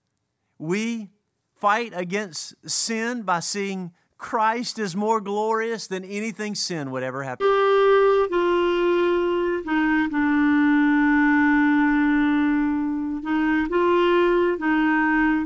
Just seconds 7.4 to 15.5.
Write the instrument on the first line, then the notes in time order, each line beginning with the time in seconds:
clarinet
7.40 G4
8.29 F4
9.64 D#4
10.10 D4
13.22 D#4
13.69 F4
14.58 D#4